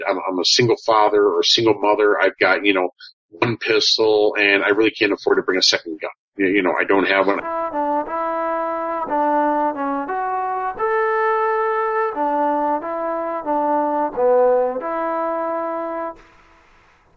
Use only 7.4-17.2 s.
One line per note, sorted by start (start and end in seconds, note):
7.40 7.72 E4
7.72 8.05 D4
8.06 9.07 E4
9.08 9.74 D4
9.74 10.07 C#4
10.07 10.75 F#4
10.78 12.13 A4
12.14 12.81 D4
12.81 13.44 E4
13.44 14.11 D4
14.15 14.80 B3
14.80 16.15 E4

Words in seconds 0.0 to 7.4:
I'm, I'm a single father or single mother. I've got, you know, one pistol and I really can't afford to bring a second gun you know, I don't have one.